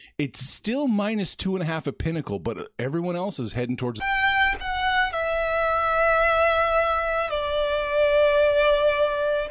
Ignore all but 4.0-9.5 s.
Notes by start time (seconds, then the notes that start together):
4.00 G5
4.60 F#5
5.12 E5
7.30 D5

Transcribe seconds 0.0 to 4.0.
It's still minus two and a half at Pinnacle, but everyone else is heading towards